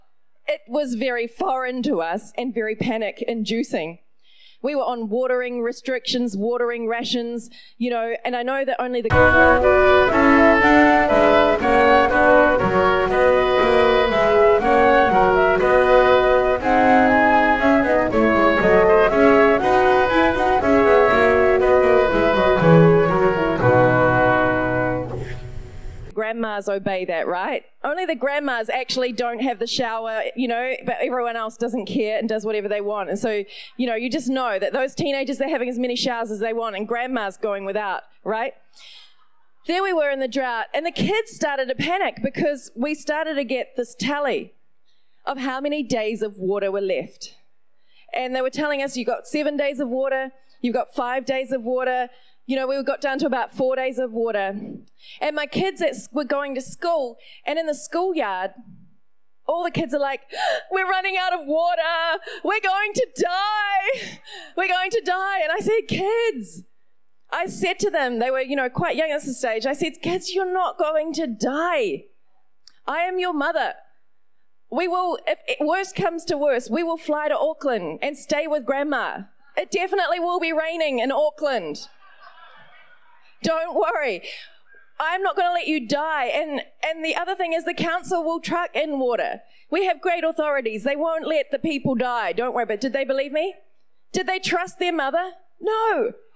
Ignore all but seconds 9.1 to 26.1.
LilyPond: <<
  \new Staff \with { instrumentName = "flute" } { \time 4/4 \tempo 4 = 120 b'8 cis''8 d''4 e''4 fis''4 | e''4 fis''4 b'4 cis''4 | dis''2 e''4 fis''4~ | fis''8 e''8 dis''2 fis''4 |
gis''4 e''8 dis''8 cis''4 dis''4 | e''4 fis''4 gis''8 fis''8 e''4~ | e''4 dis''4 e''8 dis''8 cis''4~ | cis''4 b'2. | }
  \new Staff \with { instrumentName = "oboe" } { \time 4/4 fis'4 b'4 a'2 | b'4 cis''4 fis'4 ais'4 | b'2. cis''4 | ais'4 b'2 gis'4~ |
gis'2 cis''4. c''8 | cis''4 b'2 cis''4~ | cis''4 b'2. | ais'4 fis'2. | }
  \new Staff \with { instrumentName = "horn" } { \time 4/4 dis'8 e'8 fis'4 e'4 d'4~ | d'4 cis'4 d'4 fis'4~ | fis'2 gis'4 cis'4 | fis'2. dis'4~ |
dis'4 cis'8 dis'8 e'4 a'4 | gis'4 fis'4 e'8 fis'8 gis'4 | fis'2 e'8 fis'8 gis'4 | fis'8 e'8 dis'2. | }
  \new Staff \with { instrumentName = "double bass" } { \time 4/4 b2 cis'4 d'4 | gis4 ais4 b4 fis4 | b4 ais4 gis4 ais4 | fis4 b2 c'4~ |
c'4 cis'8 b8 a8 gis8 fis4 | cis'4 dis'4 e'8 dis'8 cis'8 b8 | ais4 b8 ais8 gis8 fis8 e4 | fis4 b,2. | }
>>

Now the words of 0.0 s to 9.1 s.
It was very foreign to us and very panic inducing. We were on watering restrictions, watering rations, you know, and I know that only the